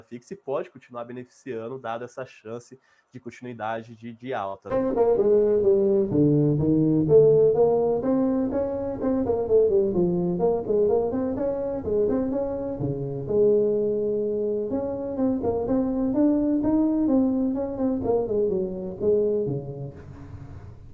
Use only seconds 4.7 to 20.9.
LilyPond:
\new Staff \with { instrumentName = "tuba" } { \time 4/4 \tempo 4 = 126 c'8 ais8 gis4 g4 d4 | dis4 a4 ais4 c'4 | cis'4 c'8 ais8 a8 g8 f4 | ais8 gis8 ais8 c'8 cis'4 gis8 c'8 |
cis'4 cis4 gis2~ | gis4 cis'4 c'8 ais8 c'4 | d'4 dis'4 c'4 cis'8 c'8 | ais8 gis8 fis4 gis4 cis4 | }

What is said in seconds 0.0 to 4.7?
fixa e pode continuar beneficiando, dada essa chance de continuidade de, de alta.